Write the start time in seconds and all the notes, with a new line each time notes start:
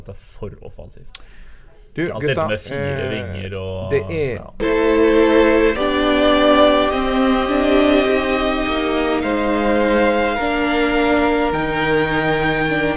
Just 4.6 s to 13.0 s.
4.60 A3 E4 A4 C5
5.75 B3 D4 G4 D5
6.90 C4 D#5
7.47 D4
8.07 D#4
8.66 A#3
9.21 G#3 C5 F5
10.35 A#3 D4 A#4
11.52 D#3 D#4 G5
12.69 D4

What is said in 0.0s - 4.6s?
være for offensivt. Du, Han gutta, med fire eh, og Det er ja.